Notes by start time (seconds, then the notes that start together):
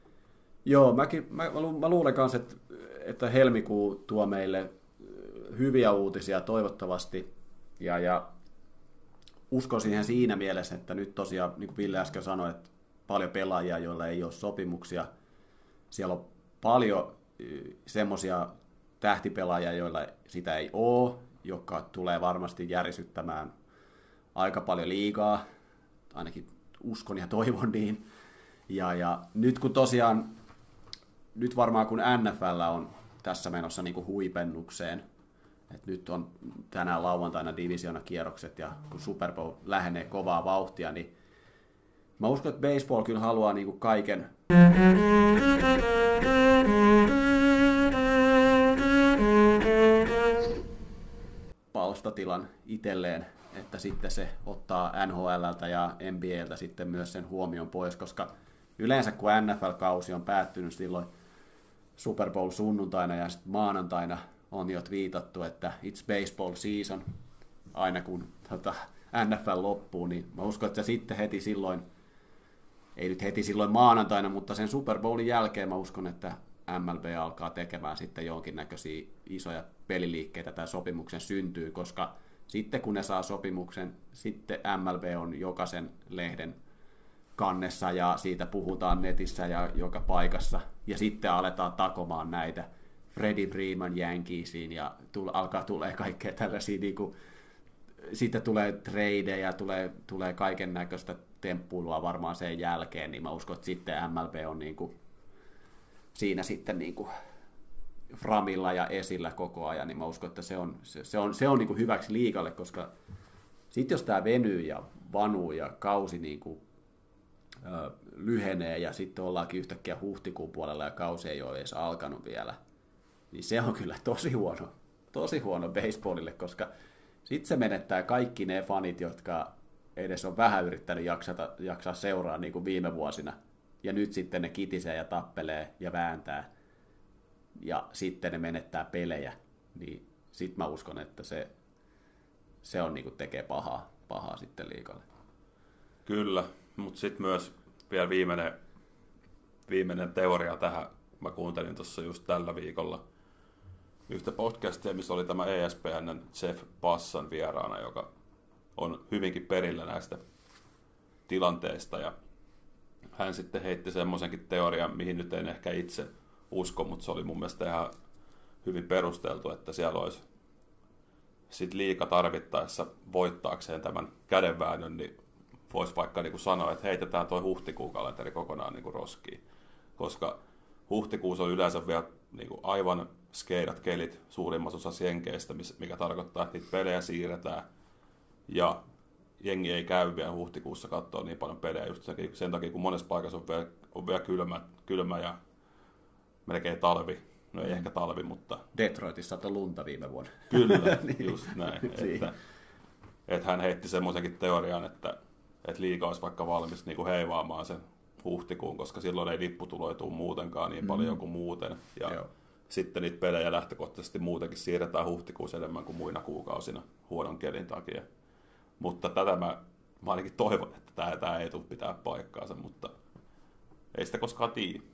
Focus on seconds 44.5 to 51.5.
44.50 F3
44.75 F#3
44.95 G#3
45.38 C#4
45.61 C4
45.79 A#3
46.24 C4
46.65 G#3
47.07 C#4
47.92 C4
48.78 C#4
49.18 G#3
49.63 A3
50.07 A#3